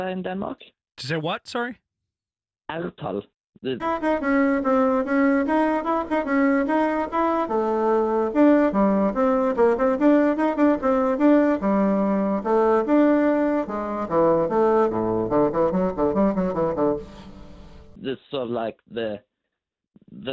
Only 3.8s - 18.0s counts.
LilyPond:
\new Staff \with { instrumentName = "bassoon" } { \time 4/4 \tempo 4 = 146 e'8 dis'8 cis'4 c'4 cis'4 | dis'4 e'8 dis'8 cis'4 dis'4 | e'4 a2 d'4 | g4 c'4 ais8 c'8 d'4 |
dis'8 d'8 c'4 d'4 g4~ | g4 a4 d'2 | gis4 e4 a4 a,4 | d8 e8 fis8 d8 g8 fis8 e8 d8 | }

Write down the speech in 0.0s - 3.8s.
that in Denmark? to say what? Sorry. Ertal. The